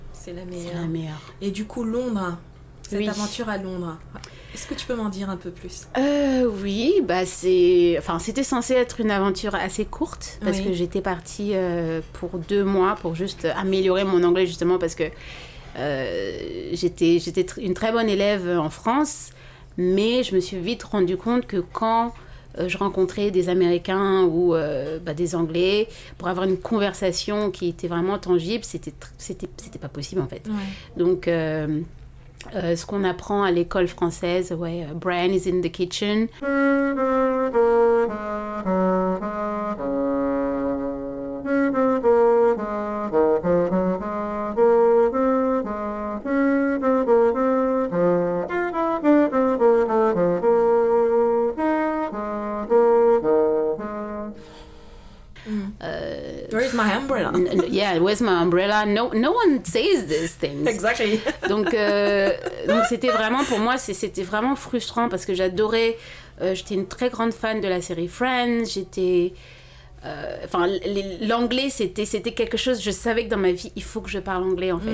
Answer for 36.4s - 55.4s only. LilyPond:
\new Staff \with { instrumentName = "bassoon" } { \time 4/4 \tempo 4 = 107 cis'4 c'4 ais4 gis4 | fis4 gis4 cis2~ | cis4 cis'8 c'8 ais4 gis4 | dis8 f8 fis8 gis4 ais4 c'8~ |
c'8 gis4 cis'4 c'8 ais8 c'8~ | c'8 f4 f'8 e'8 d'8 c'8 ais8 | a8 f8 ais2 dis'4 | gis4 ais4 dis4 gis4 | }